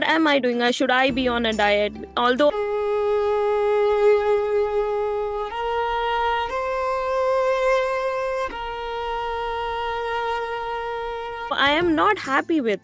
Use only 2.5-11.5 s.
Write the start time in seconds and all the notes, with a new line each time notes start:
2.50 G#4
5.50 A#4
6.49 C5
8.50 A#4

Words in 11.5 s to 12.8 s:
i am not happy with